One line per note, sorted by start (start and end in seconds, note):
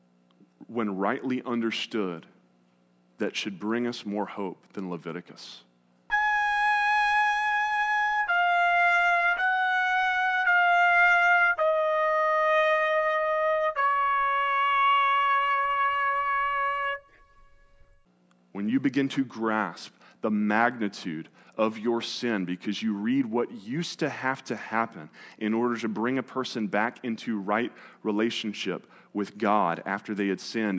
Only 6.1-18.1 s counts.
6.10 8.27 G#5
8.27 9.36 F5
9.37 10.45 F#5
10.45 11.54 F5
11.57 13.75 D#5
13.75 17.02 C#5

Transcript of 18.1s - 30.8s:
When you begin to grasp the magnitude of your sin because you read what used to have to happen in order to bring a person back into right relationship with God after they had sinned.